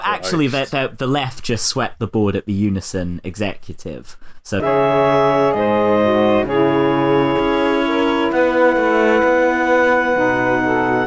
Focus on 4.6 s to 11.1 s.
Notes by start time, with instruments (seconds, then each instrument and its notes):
4.60 cello C#3, saxophone G#4 C#5, clarinet E5
5.52 cello G#2, saxophone C5, clarinet D#5
6.01 saxophone F#4
6.43 cello C#3, saxophone E4 G#4, clarinet C#5
7.38 cello C#4
7.87 saxophone A#4
8.31 cello B3, saxophone B4, clarinet F#5
8.76 cello A3
9.23 cello B3
10.13 cello B2, saxophone D#4
10.62 saxophone A4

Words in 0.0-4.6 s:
actually the, the, the left just swept the board at the Unison executive, so